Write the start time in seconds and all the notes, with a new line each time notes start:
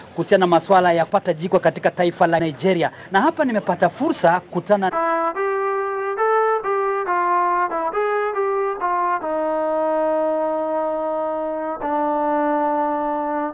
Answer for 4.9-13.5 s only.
4.92 E4
5.35 G4
6.17 A4
6.63 G4
7.06 F4
7.70 E4
7.93 G#4
8.33 G4
8.80 F4
9.21 D#4
11.82 D4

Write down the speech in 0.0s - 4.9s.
kuhusiana na masuala ya kupata jikwa katika taifa la Nigeria, na hapa nimepata fursa kutana